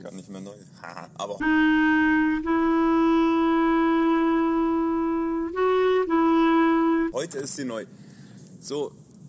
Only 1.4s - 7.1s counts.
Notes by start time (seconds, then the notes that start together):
1.40 D#4
2.43 E4
5.53 F#4
6.06 E4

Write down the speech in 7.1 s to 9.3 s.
heute ist sie neu. So,